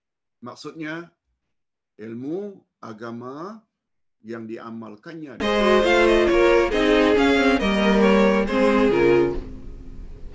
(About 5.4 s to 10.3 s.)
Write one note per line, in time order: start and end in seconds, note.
5.40 5.83 G#3
5.40 5.60 G#4
5.40 6.29 C5
5.40 5.84 D#5
5.60 5.82 F#4
5.83 6.27 A3
5.83 6.70 F4
5.83 6.06 F5
6.07 6.27 D#5
6.27 6.72 A#3
6.27 6.70 A#4
6.27 6.71 C#5
6.70 7.16 C4
6.70 7.16 D#4
6.70 7.57 G#4
6.70 7.15 D#5
7.16 7.37 C#4
7.16 7.60 C#4
7.16 7.59 F5
7.37 7.59 C4
7.59 8.47 G3
7.59 8.46 A#3
7.59 8.45 A#4
7.59 8.00 D#5
8.00 8.44 C#5
8.45 8.89 G#3
8.45 8.91 C4
8.45 9.33 G#4
8.45 8.90 C5
8.89 9.33 C#3
8.89 9.35 F4
8.89 9.35 A#4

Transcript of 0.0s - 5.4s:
Maksudnya ilmu agama yang diamalkannya